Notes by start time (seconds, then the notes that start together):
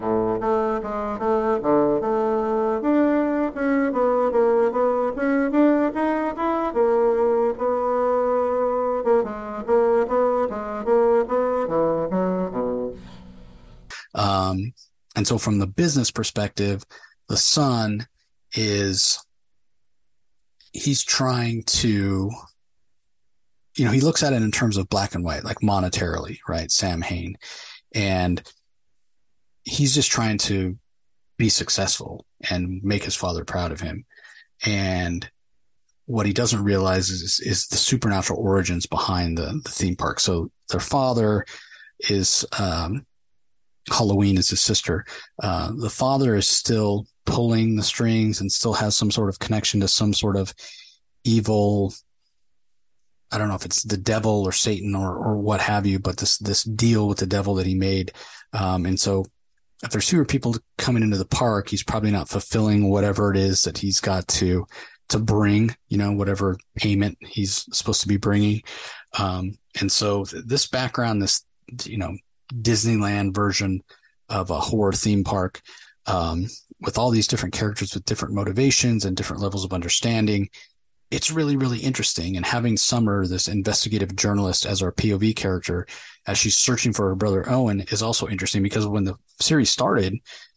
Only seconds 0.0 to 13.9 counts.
0.00 A2
0.40 A3
0.82 G#3
1.18 A3
1.62 D3
2.01 A3
2.81 D4
3.54 C#4
3.92 B3
4.31 A#3
4.71 B3
5.16 C#4
5.51 D4
5.94 D#4
6.36 E4
6.73 A#3
7.58 B3
9.04 A#3
9.23 G#3
9.66 A#3
10.07 B3
10.49 G#3
10.84 A#3
11.28 B3
11.67 E3
12.10 F#3
12.50 B2